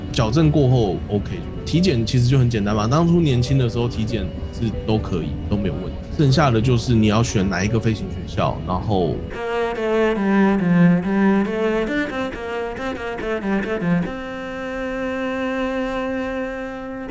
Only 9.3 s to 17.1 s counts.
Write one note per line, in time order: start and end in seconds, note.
9.33 9.76 A#3
9.76 10.16 A3
10.16 10.59 G3
10.60 11.03 F3
11.03 11.45 G3
11.45 11.87 A3
11.87 12.09 D4
12.10 12.31 C4
12.33 12.76 A#3
12.77 12.96 C4
12.96 13.17 A#3
13.20 13.42 A3
13.42 13.63 G3
13.64 13.80 A3
13.80 14.02 F3
14.05 17.07 C4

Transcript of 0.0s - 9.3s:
矫正过后 OK，体检其实就很简单嘛。当初年轻的时候体检是都可以，都没有问题。剩下的就是你要选哪一个飞行学校，然后